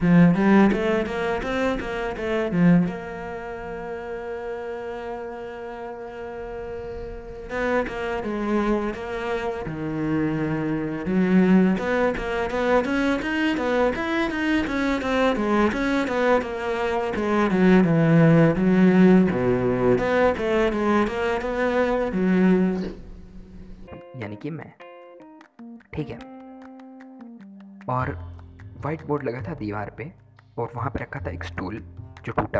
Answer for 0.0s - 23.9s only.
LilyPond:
\new Staff \with { instrumentName = "cello" } { \time 4/4 \tempo 4 = 84 f8 g8 a8 ais8 c'8 ais8 a8 f8 | ais1~ | ais2~ ais8 b8 ais8 gis8~ | gis8 ais4 dis2 fis8~ |
fis8 b8 ais8 b8 cis'8 dis'8 b8 e'8 | dis'8 cis'8 c'8 gis8 cis'8 b8 ais4 | gis8 fis8 e4 fis4 b,4 | b8 a8 gis8 ais8 b4 fis4 | }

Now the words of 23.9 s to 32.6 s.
भी, यानी कि मैं। ठीक है। और वाइट बोर्ड लगा था दीवार पे और वहाँ पे रखा था एक स्टूल जो टूटा